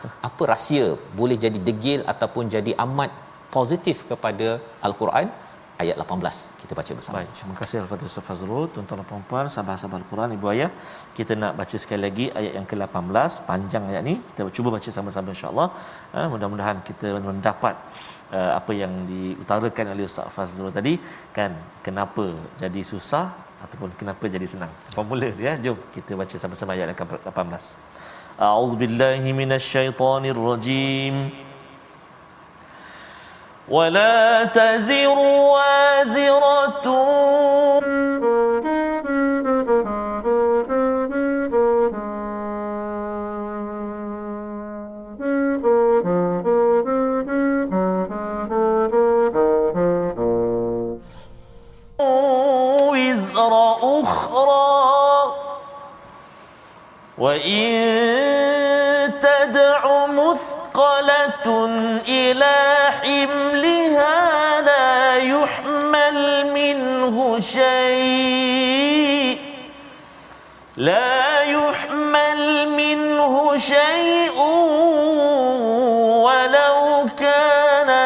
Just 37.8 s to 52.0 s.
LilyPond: \new Staff \with { instrumentName = "bassoon" } { \time 4/4 \tempo 4 = 146 cis'4 ais4 dis'4 cis'4 | c'8 ais8 gis4 ais4 c'4 | cis'4 ais4 gis2~ | gis1~ |
gis2 cis'4 ais4 | f4 ais4 c'4 cis'4 | fis4 gis4 a4 ais4 | dis4 f4 ais,2 | }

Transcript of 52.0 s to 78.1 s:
وزر أخرى. وإن تدع مثقلة إلى حملها لا يحمل منه شيء. لا يحمل منه شيء